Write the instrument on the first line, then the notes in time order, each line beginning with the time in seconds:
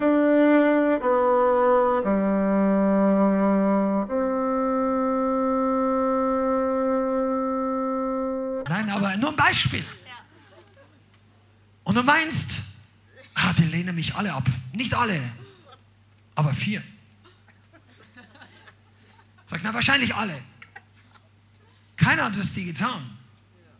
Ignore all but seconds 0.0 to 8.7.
bassoon
0.00 D4
1.00 B3
2.03 G3
4.07 C4